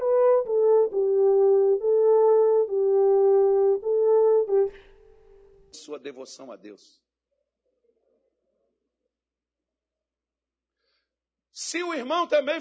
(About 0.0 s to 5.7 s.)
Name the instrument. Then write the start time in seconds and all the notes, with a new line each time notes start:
horn
0.00 B4
0.45 A4
0.92 G4
1.80 A4
2.68 G4
3.82 A4
4.48 G4